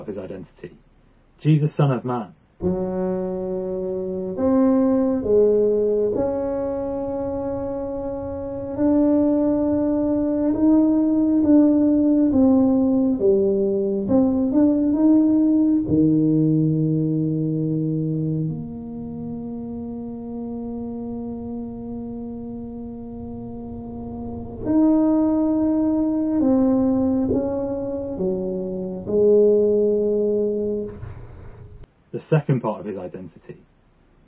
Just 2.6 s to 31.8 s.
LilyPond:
\new Staff \with { instrumentName = "tuba" } { \time 4/4 \tempo 4 = 68 fis2 c'4 gis4 | cis'2. d'4~ | d'4 dis'4 d'4 c'4 | g4 c'8 d'8 dis'4 dis4~ |
dis2 ais2~ | ais1~ | ais4 dis'2 c'4 | cis'4 fis4 gis2 | }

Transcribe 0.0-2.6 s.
of his identity. Jesus, Son of Man,